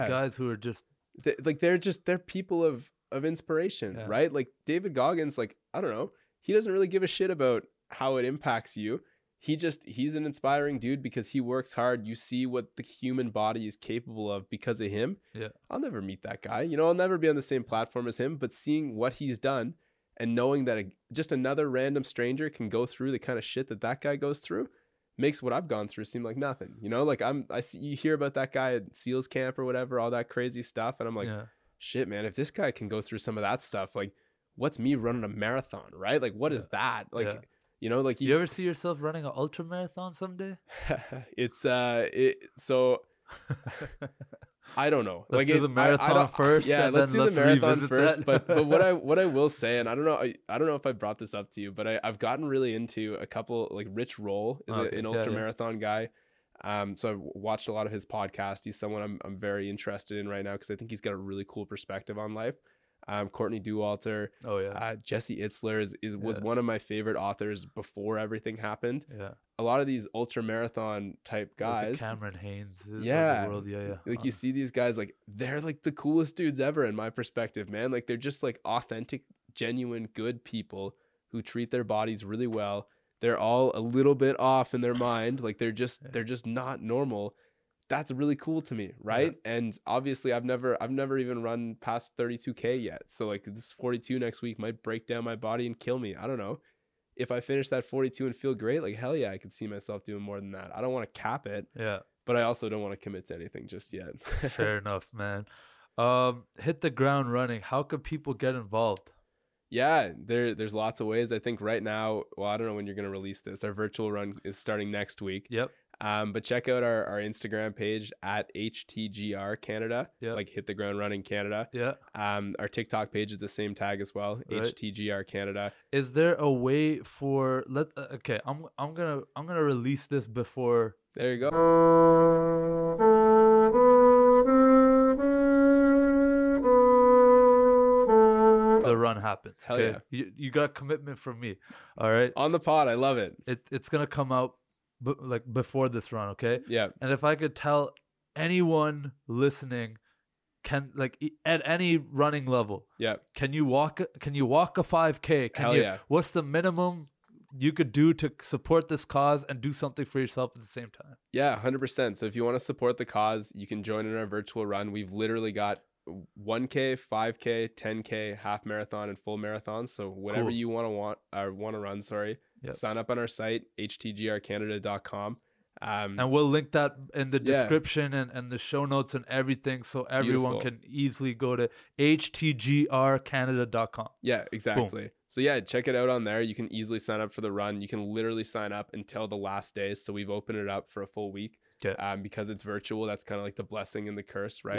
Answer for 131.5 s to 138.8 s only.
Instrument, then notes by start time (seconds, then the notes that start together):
bassoon
131.50 E3
132.98 A3
133.71 B3
134.43 C4
135.16 C#4
136.61 B3
138.06 A3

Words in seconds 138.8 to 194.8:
the run happens. Hell okay? yeah. You you got a commitment from me. All right. On the pod, I love it. It it's gonna come out, b- like before this run. Okay. Yeah. And if I could tell anyone listening, can like at any running level, Yeah. can you walk? Can you walk a 5K? Can Hell you, yeah. What's the minimum you could do to support this cause and do something for yourself at the same time? Yeah, 100%. So if you want to support the cause, you can join in our virtual run. We've literally got 1K, 5K, 10K, half marathon, and full marathon. So whatever Cool. you want to want or want to run, sorry, Yep. sign up on our site, htgrcanada.com. Um, And we'll link that in the Yeah. description and, and the show notes and everything so everyone Beautiful. can easily go to htgrcanada.com. yeah, exactly. So yeah, check it out on there. You can easily sign up for the run. You can literally sign up until the last day. So we've opened it up for a full week. Okay. Um, because it's virtual, that's kind of like the blessing and the curse, right?